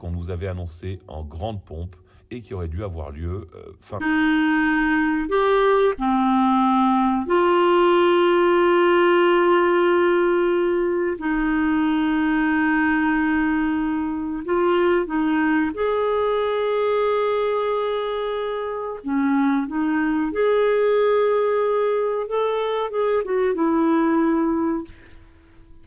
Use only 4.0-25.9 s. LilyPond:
\new Staff \with { instrumentName = "clarinet" } { \time 4/4 \tempo 4 = 92 dis'2 g'4 c'4~ | c'4 f'2.~ | f'2. dis'4~ | dis'1 |
f'4 dis'4 gis'2~ | gis'2. cis'4 | dis'4 gis'2. | a'4 gis'8 fis'8 e'2 | }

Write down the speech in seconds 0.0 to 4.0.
qu'on nous avait annoncés en grande pompe et qui auraient dû avoir lieu euh, fin